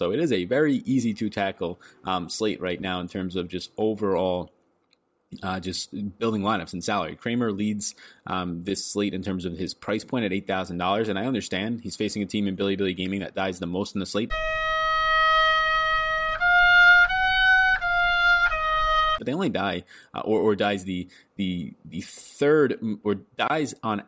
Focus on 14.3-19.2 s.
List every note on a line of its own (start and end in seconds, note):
14.30 16.38 D#5
16.39 17.08 F5
17.08 17.78 F#5
17.80 18.50 F5
18.50 19.18 D#5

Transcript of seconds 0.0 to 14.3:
So it is a very easy to tackle um, slate right now in terms of just overall uh, just building lineups and salary. Kramer leads um, this slate in terms of his price point at eight thousand dollars, and I understand he's facing a team in Bilibili Gaming that dies the most in the slate,